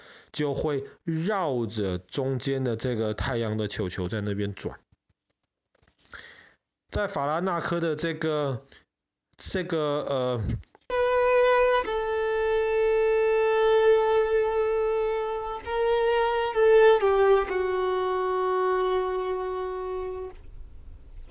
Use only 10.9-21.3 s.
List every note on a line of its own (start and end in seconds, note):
10.90 11.84 B4
11.85 15.60 A4
15.64 16.54 A#4
16.54 17.00 A4
17.00 17.47 G4
17.49 20.30 F#4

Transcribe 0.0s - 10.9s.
就会绕着中间的这个太阳的球球在那边转。在法拉纳科的这个这个呃。